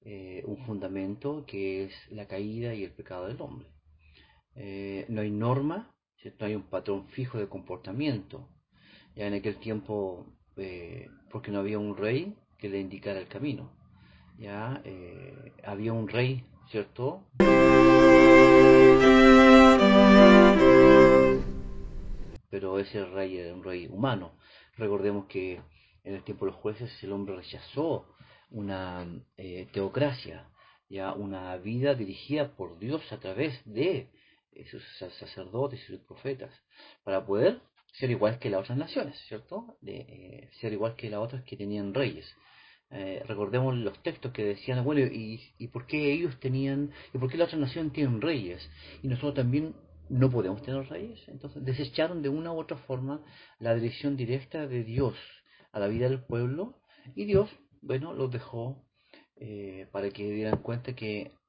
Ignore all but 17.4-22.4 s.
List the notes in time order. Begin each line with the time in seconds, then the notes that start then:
17.40 E4 G4 C5
17.46 C3
18.99 C4 E5
19.77 G3 B3 D5
20.19 F4
20.53 C3 G3 E4 C5